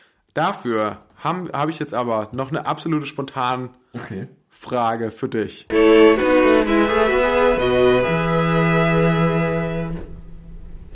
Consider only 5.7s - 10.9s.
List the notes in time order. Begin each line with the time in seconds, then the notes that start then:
5.70 A3 E4 A4 C#5
6.16 B3 D#4 F#4 B4
6.43 A3
6.64 G#3 E4 B4 E5
6.87 A3 G#4
7.08 B3 F#4
7.22 G#4
7.57 B2 F#4 D#5
8.02 E3 G#4 E5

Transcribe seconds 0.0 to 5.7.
Dafür habe hab ich jetzt aber noch eine absolute spontan Okay. Frage für dich.